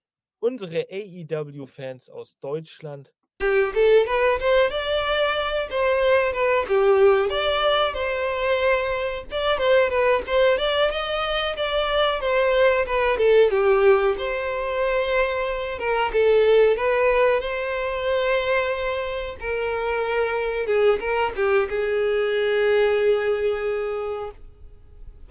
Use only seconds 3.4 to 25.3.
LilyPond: \new Staff \with { instrumentName = "violin" } { \time 4/4 \tempo 4 = 92 g'8 a'8 b'8 c''8 d''4. c''8~ | c''8 b'8 g'4 d''4 c''4~ | c''4 d''8 c''8 b'8 c''8 d''8 dis''8~ | dis''8 d''4 c''4 b'8 a'8 g'8~ |
g'8 c''2~ c''8 ais'8 a'8~ | a'8 b'4 c''2~ c''8~ | c''8 ais'2 gis'8 ais'8 g'8 | gis'1 | }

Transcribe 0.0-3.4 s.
Unsere AEW-Fans aus Deutschland